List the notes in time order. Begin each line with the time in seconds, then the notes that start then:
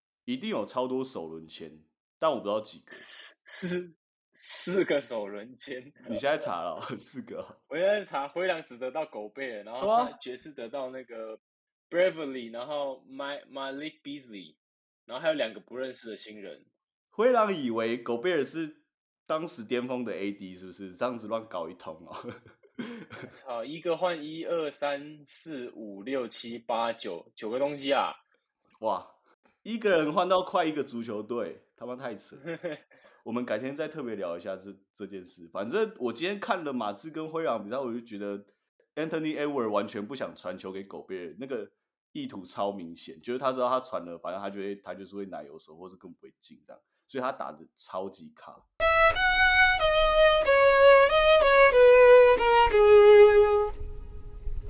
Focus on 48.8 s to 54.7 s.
48.80 E5
49.15 F#5
49.79 D#5
50.45 C#5
51.09 D#5
51.41 C#5
51.72 B4
52.38 A#4
52.71 G#4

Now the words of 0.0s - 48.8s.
一定有超多首轮签。但我不知道几个，四四个手轮签。你现在查了四个？我现在查灰狼只得到狗贝尔，然后爵士得到那个 Bravely，然后 My Malik Beasley，然后还有两个不认识的新人。灰狼以为狗贝尔是 当时巅峰的 AD，是不是这样子乱搞一通哦？操，一个换一二三四五六七八九九个东西啊！哇！一个人换到快一个足球队，他妈太扯！我们改天再特别聊一下这这件事。反正我今天看了马刺跟灰狼比赛，我就觉得 Anthony Edwards 完全不想传球给狗贝尔，那个 意图超明显，就是他知道他传了，反正他觉得他就是会奶油手，或是更不会进这样，所以他打的超级卡。